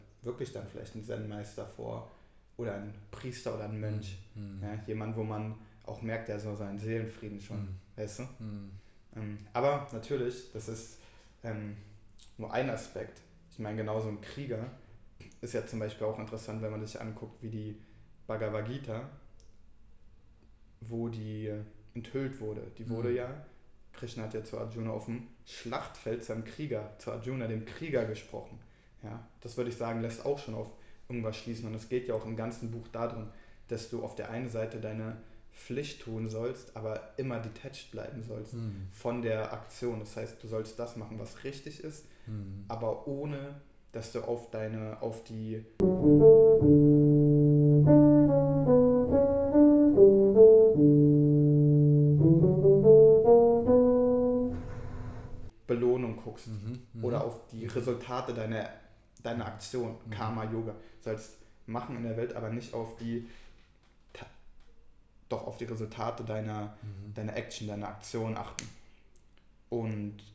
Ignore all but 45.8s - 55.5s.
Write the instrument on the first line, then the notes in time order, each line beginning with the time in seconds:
tuba
45.80 F#3
46.01 D3
46.19 A3
46.61 D3
47.86 D4
48.27 C#4
48.66 B3
49.10 C#4
49.52 D4
49.95 G3
50.34 A3
50.74 D3
52.20 E3
52.41 F#3
52.62 G3
52.83 A3
53.24 A#3
53.66 B3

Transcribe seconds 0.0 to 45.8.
wirklich dann vielleicht einen Zen-Meister vor oder einen Priester oder einen Mönch. Mhm. Ja, jemand, wo man auch merkt, der so seinen Seelenfrieden schon, mhm. weißt du? Mhm. Ähm, aber natürlich, das ist ähm, nur ein Aspekt. Ich meine, genauso ein Krieger ist ja zum Beispiel auch interessant, wenn man sich anguckt, wie die Bhagavad Gita, wo die enthüllt wurde. Die wurde mhm. ja, Krishna hat ja zu Arjuna auf dem Schlachtfeld seinem Krieger, zu Arjuna, dem Krieger, gesprochen. Ja, das würde ich sagen, lässt auch schon auf irgendwas schließen. Und es geht ja auch im ganzen Buch darum, dass du auf der einen Seite deine Pflicht tun sollst, aber immer detached bleiben sollst mhm. von der Aktion. Das heißt, du sollst das machen, was richtig ist, mhm. aber ohne, dass du auf deine, auf die